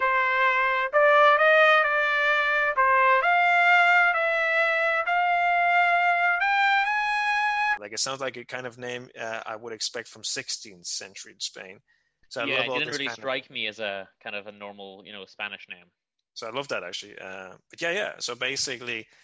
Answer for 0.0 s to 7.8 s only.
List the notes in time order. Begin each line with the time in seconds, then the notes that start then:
0.00 C5
0.92 D5
1.37 D#5
1.83 D5
2.76 C5
3.22 F5
4.13 E5
5.06 F5
6.40 G5
6.85 G#5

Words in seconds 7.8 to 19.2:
Like it sounds like a kind of name uh, I would expect from 16th century Spain. So I yeah, love it didn't really kind of- strike me as a kind of a normal, you know, Spanish name. So I love that actually. Uh, but yeah, yeah. So basically,